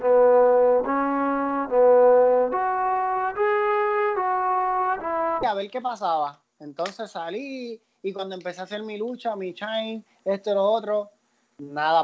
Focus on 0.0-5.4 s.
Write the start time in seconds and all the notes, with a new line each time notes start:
0.00 B3
0.85 C#4
1.68 B3
2.51 F#4
3.35 G#4
4.16 F#4
5.00 E4